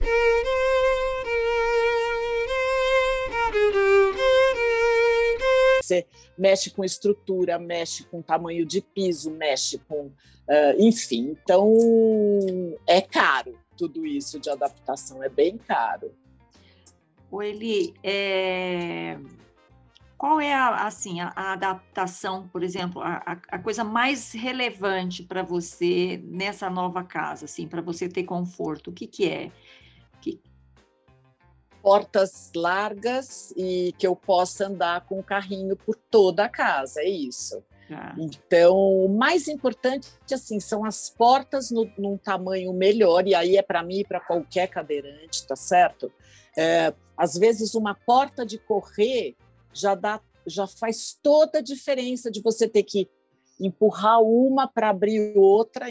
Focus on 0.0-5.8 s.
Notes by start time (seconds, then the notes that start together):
0.03 A#4
0.43 C5
1.24 A#4
2.46 C5
3.31 A#4
3.52 G#4
3.72 G4
4.17 C5
4.54 A#4
5.40 C5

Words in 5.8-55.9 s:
você mexe com estrutura, mexe com tamanho de piso, mexe com. ah, enfim, então é caro tudo isso de adaptação, é bem caro. O Eli, é, qual é a, assim, a, a adaptação, por exemplo, a, a- coisa mais relevante para você nessa nova casa, assim, para você ter conforto? O que, que é? portas largas e que eu possa andar com o carrinho por toda a casa, é isso. Ah, Então, o mais importante assim são as portas no, num tamanho melhor, e aí é para mim e para qualquer cadeirante, tá certo? É, às vezes, uma porta de correr já dá, já faz toda a diferença de você ter que empurrar uma para abrir outra.